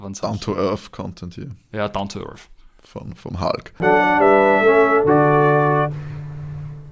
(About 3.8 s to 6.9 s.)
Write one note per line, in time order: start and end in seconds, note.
3.80 4.18 F#3
3.80 4.64 D4
3.80 4.01 A4
3.80 4.20 F#5
4.01 4.20 D5
4.18 4.60 G3
4.18 4.62 B4
4.18 5.04 E5
4.60 5.02 A3
4.60 5.06 C#4
4.60 5.89 A4
5.04 5.88 D3
5.04 5.90 F#4
5.04 5.92 D5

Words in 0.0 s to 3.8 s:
Aber down to Earth Content hier. Ja, Down to Earth. Von, vom Hulk.